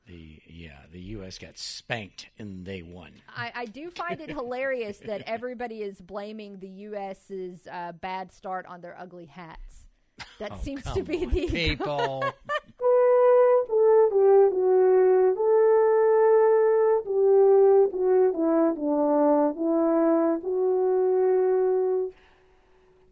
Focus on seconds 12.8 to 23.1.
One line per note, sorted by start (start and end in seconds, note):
12.80 13.65 B4
13.68 14.11 A4
14.11 14.51 G4
14.51 15.35 F#4
15.35 17.04 A4
17.05 17.89 G4
17.92 18.33 F#4
18.33 18.75 E4
18.75 19.55 D4
19.55 20.40 E4
20.43 22.12 F#4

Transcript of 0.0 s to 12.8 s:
The yeah, the U.S. got spanked and they won. I, I do find it hilarious that everybody is blaming the U.S.'s uh, bad start on their ugly hats. That Oh, seems to be on, the people.